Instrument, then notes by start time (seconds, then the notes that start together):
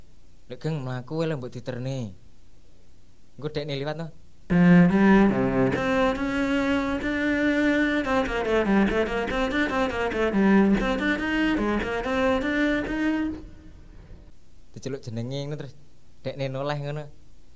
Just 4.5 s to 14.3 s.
cello
4.50 F3
4.90 G3
5.30 C3
5.75 C4
6.15 C#4
7.01 D4
8.05 C4
8.26 A#3
8.45 A3
8.65 G3
8.90 A3
9.06 A#3
9.30 C4
9.51 D4
9.69 C4
9.90 A#3
10.12 A3
10.32 G3
10.80 C4
10.99 D4
11.19 D#4
11.58 G#3
11.83 A#3
12.04 C4
12.42 D4
12.86 D#4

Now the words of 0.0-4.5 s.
Lek Geng mlaku lho mbok diterne. Engko dekne liwat no.